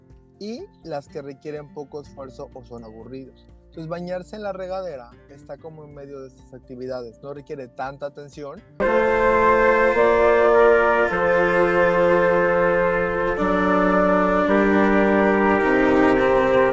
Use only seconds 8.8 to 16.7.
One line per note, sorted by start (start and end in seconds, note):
8.80 9.93 A3
8.80 13.36 F4
8.80 9.93 C5
8.80 10.51 C5
9.93 11.06 A#3
9.93 11.09 D5
10.54 11.10 A#4
11.10 13.37 F3
11.10 14.49 A4
11.10 13.36 C5
13.36 14.47 F#3
13.36 15.60 D4
13.36 14.48 D5
14.47 15.60 G3
14.47 16.72 G4
14.47 16.72 A#4
15.60 16.72 C3
15.60 16.16 D#4
16.19 16.72 C4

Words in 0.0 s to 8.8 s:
y las que requieren poco esfuerzo o son aburridos. Entonces bañarse en la regadera está como en medio de estas actividades. No requiere tanta atención